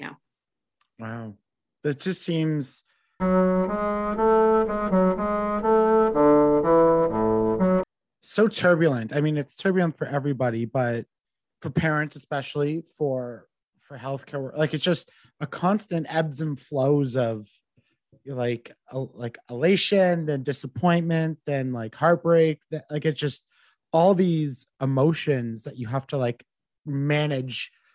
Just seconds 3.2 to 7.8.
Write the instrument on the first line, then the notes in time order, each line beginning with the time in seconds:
bassoon
3.20 F#3
3.67 G#3
4.16 A3
4.67 G#3
4.90 F#3
5.16 G#3
5.61 A3
6.13 D3
6.62 E3
7.08 A2
7.58 F#3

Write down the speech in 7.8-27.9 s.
so turbulent. I mean, it's turbulent for everybody, but for parents, especially for for healthcare, like it's just a constant ebbs and flows of like like elation, then disappointment, then like heartbreak. Like it's just all these emotions that you have to like manage,